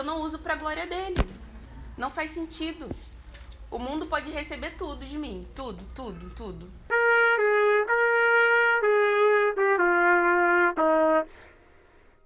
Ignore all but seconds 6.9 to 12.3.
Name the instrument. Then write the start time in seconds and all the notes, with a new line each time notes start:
trumpet
6.90 A#4
7.38 G#4
7.88 A#4
8.82 G#4
9.57 G4
9.78 F4
10.77 D#4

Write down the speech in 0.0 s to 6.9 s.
eu não uso para a glória dele. Não faz sentido. O mundo pode receber tudo de mim, tudo, tudo, tudo.